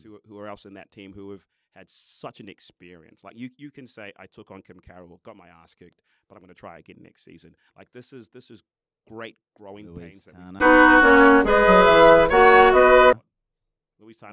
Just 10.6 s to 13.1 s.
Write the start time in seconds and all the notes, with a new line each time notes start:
10.60 B3 D#4 F#4 B4
11.01 A#3 C#4 C#5
11.43 G#3 G#4 B4 D#5
11.66 F#3
11.84 E3 E5
12.29 A#3 F#4 C#5 F#5
12.72 B3 B4 D#5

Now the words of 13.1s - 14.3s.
we've got. Louise Tana.